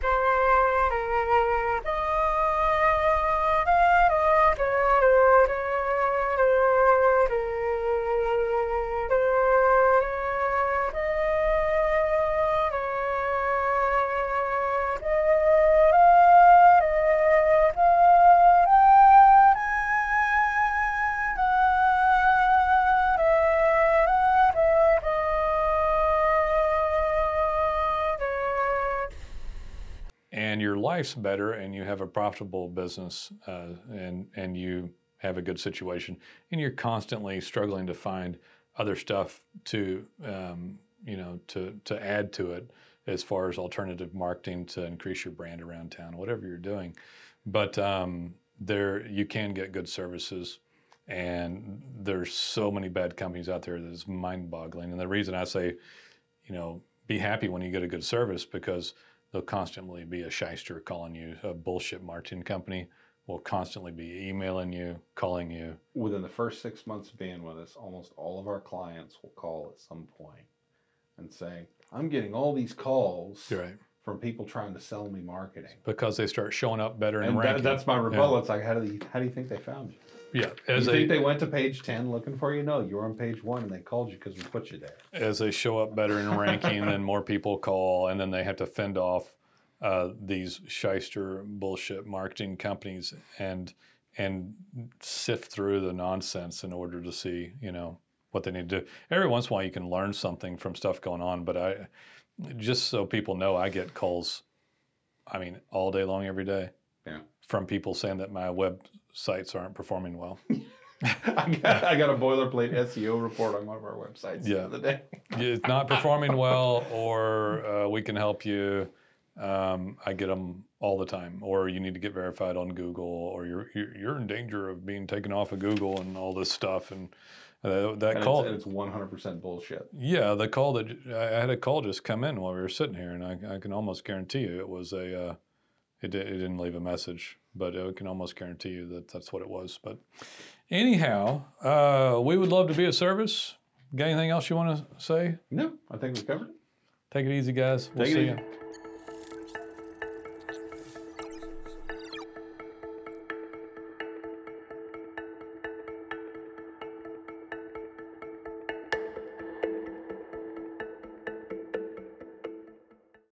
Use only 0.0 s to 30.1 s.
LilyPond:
\new Staff \with { instrumentName = "flute" } { \time 4/4 \tempo 4 = 66 c''4 ais'4 dis''2 | f''8 dis''8 cis''8 c''8 cis''4 c''4 | ais'2 c''4 cis''4 | dis''2 cis''2~ |
cis''8 dis''4 f''4 dis''4 f''8~ | f''8 g''4 gis''2 fis''8~ | fis''4. e''4 fis''8 e''8 dis''8~ | dis''2. cis''4 | }